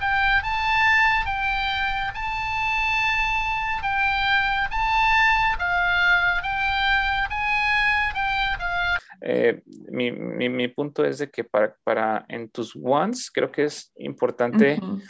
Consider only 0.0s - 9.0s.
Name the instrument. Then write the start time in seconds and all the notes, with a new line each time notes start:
oboe
0.00 G5
0.42 A5
1.25 G5
2.14 A5
3.82 G5
4.71 A5
5.58 F5
6.42 G5
7.30 G#5
8.14 G5
8.59 F5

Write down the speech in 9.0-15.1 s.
eh, mi, mi, mi, punto es de que para, para en tus wants creo que es importante